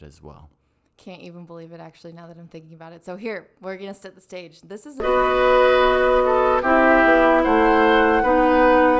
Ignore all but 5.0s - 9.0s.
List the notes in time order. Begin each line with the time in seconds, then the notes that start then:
5.00 B3 F#4 B4 D#5
6.25 A4
6.62 C4 E4 G4 E5
7.04 B3
7.42 A3 C5 F#5
8.22 B3 D#4 B4